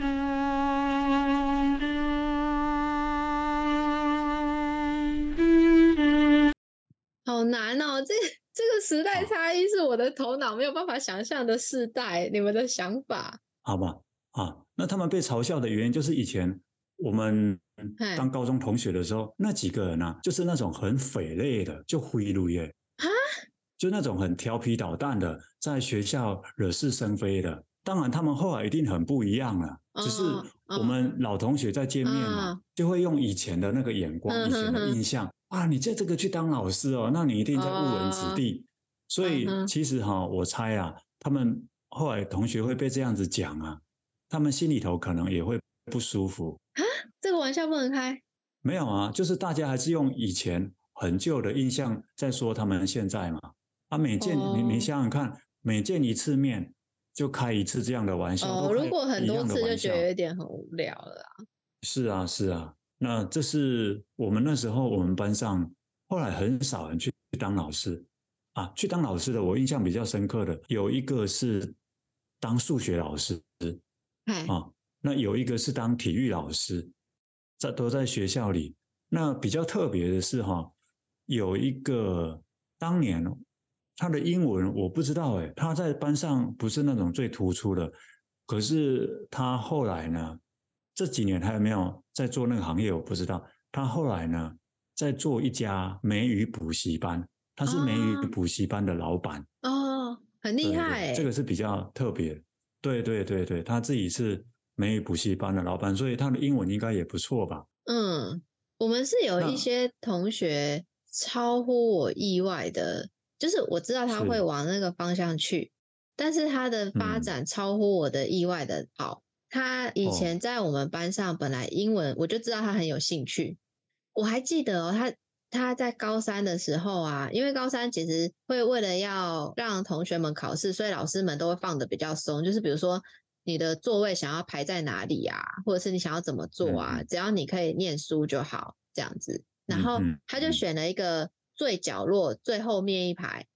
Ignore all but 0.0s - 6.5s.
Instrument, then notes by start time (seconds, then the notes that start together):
viola
0.00 C#4
1.79 D4
5.37 E4
5.96 D4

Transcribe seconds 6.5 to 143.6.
好难哦，这这个时代差异是我的头脑没有办法想象的世代。你们的想法？好吧，啊，那他们被嘲笑的原因就是以前我们当高中同学的时候，那几个人啊，就是那种很匪类的，就灰路耶。啊？就那种很调皮捣蛋的，在学校惹是生非的，当然他们后来一定很不一样了。只是我们老同学在见面嘛，就会用以前的那个眼光、以前的印象啊，你在这个去当老师哦，那你一定在误人子弟。所以其实哈，我猜啊，他们后来同学会被这样子讲啊，他们心里头可能也会不舒服啊。这个玩笑不能开。没有啊，就是大家还是用以前很旧的印象在说他们现在嘛。啊，每见、哦、你你想想看，每见一次面就开一次这样的玩笑。哦，如果很多次就觉得有点很无聊了啊。是啊，是啊。那这是我们那时候我们班上后来很少人去当老师啊，去当老师的我印象比较深刻的有一个是当数学老师，啊，那有一个是当体育老师。在都在学校里，那比较特别的是哈，有一个当年他的英文我不知道诶，他在班上不是那种最突出的，可是他后来呢，这几年他有没有在做那个行业我不知道。他后来呢，在做一家美语补习班，他是美语补习班的老板哦，很厉害，这个是比较特别。对对对对，他自己是。美语补习班的老板，所以他的英文应该也不错吧？嗯，我们是有一些同学超乎我意外的，就是我知道他会往那个方向去，但是他的发展超乎我的意外的好。嗯、他以前在我们班上本来英文我就知道他很有兴趣，我还记得哦，他他在高三的时候啊，因为高三其实会为了要让同学们考试，所以老师们都会放的比较松，就是比如说。你的座位想要排在哪里啊？或者是你想要怎么做啊？只要你可以念书就好，这样子。然后他就选了一个最角落、最后面一排。